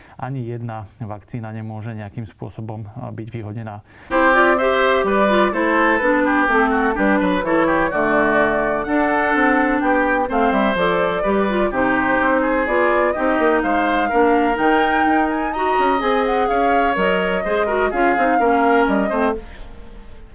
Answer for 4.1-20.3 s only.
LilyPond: <<
  \new Staff \with { instrumentName = "flute" } { \time 4/4 \tempo 4 = 126 c''8 d''8 e''4 d''4 c''4 | b'4 a'4 b'4 cis''4 | d''2 fis''2 | g''4 f''8 e''8 d''2 |
c''2 d''4 dis''4 | f''2 g''4. gis''8 | ais''4 gis''8 fis''8 f''4 dis''4~ | dis''4 f''2 dis''4 | }
  \new Staff \with { instrumentName = "oboe" } { \time 4/4 g'4 c''4 b'4 a'4~ | a'8 g'4 fis'8 g'8 b'8 a'8 g'8 | fis'2 a'2 | g'4 c''2 b'4 |
g'4. gis'4. g'4 | c''4 ais'2. | dis''2 cis''2 | c''8 ais'8 gis'4 ais'4. c''8 | }
  \new Staff \with { instrumentName = "clarinet" } { \time 4/4 e'8 f'8 g'4. f'8 e'4 | d'4 c'4 d'4 e'4 | a2 d'2~ | d'4 c'4 a'4 g'8 f'8 |
dis'2 f'4 dis'4~ | dis'4 d'4 dis'2 | fis'4 gis'2 ais'4 | gis'8 fis'8 f'8 dis'8 cis'4. c'8 | }
  \new Staff \with { instrumentName = "bassoon" } { \time 4/4 c'2 g4 a4 | b4 a4 g8 fis8 e4 | d2 d'4 c'4 | b4 a8 g8 f4 g4 |
c4 c'4 b4 c'8 ais8 | gis4 ais4 dis4 dis'4~ | dis'8 cis'8 c'4 cis'4 fis4 | gis4 cis'8 c'8 ais4 g8 a8 | }
>>